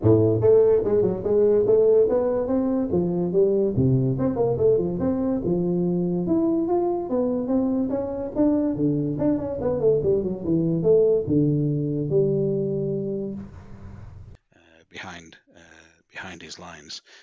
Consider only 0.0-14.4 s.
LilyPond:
\new Staff \with { instrumentName = "tuba" } { \time 4/4 \tempo 4 = 144 a,4 a4 gis8 fis8 gis4 | a4 b4 c'4 f4 | g4 c4 c'8 ais8 a8 f8 | c'4 f2 e'4 |
f'4 b4 c'4 cis'4 | d'4 d4 d'8 cis'8 b8 a8 | g8 fis8 e4 a4 d4~ | d4 g2. | }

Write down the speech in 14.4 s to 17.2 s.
uh, behind uh, behind his lines,